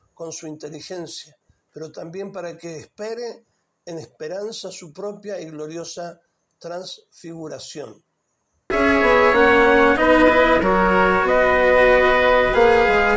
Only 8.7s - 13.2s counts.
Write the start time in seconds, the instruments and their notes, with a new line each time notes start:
8.70 bassoon C#4, cello G#4, oboe C#5, trumpet E5
9.01 bassoon B3
9.32 bassoon A#3, cello C#4, trumpet F#5
9.96 bassoon B3, cello D#4, oboe B4, trumpet D#5
10.29 cello E4
10.61 bassoon F#3, cello F#4, oboe A#4, trumpet C#5
11.23 bassoon B3, oboe B4, trumpet D#5
12.54 bassoon A#3, cello G#4, trumpet F5
12.87 bassoon G#3